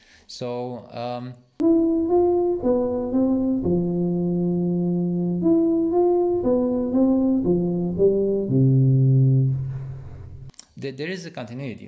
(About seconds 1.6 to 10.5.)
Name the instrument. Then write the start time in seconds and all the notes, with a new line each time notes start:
tuba
1.60 E4
2.09 F4
2.62 B3
3.12 C4
3.63 F3
5.41 E4
5.91 F4
6.43 B3
6.92 C4
7.44 F3
7.97 G3
8.48 C3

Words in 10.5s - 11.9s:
there, there is a continuity.